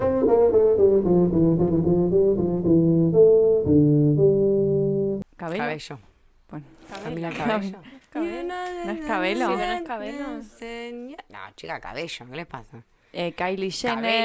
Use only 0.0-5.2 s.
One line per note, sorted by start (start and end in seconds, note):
0.00 0.25 C4
0.27 0.52 A#3
0.52 0.77 A3
0.77 1.03 G3
1.04 1.30 F3
1.31 1.57 E3
1.58 1.70 F3
1.70 1.83 E3
1.85 2.10 F3
2.10 2.36 G3
2.37 2.63 F3
2.64 3.13 E3
3.13 3.65 A3
3.65 4.16 D3
4.16 5.21 G3